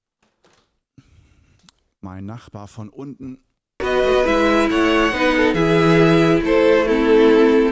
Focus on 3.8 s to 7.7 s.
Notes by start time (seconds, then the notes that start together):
3.80 B3 F#4 B4 D#5
4.04 A3
4.14 B3
4.24 G#3 E4 E5
4.70 A3 C#5 F#5
5.12 B3 D#4 B4
5.36 A4
5.53 E3 E4 G#4 E5
6.42 A3 A4 C5
6.86 C4 E4 A4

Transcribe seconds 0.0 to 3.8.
mein Nachbar von unten,